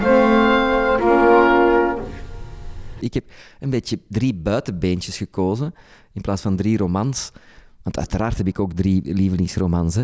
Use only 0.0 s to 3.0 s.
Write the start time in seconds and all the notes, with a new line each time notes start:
0.00 A3 C4 C5 F5
0.98 A#3 C#4 F4 A#4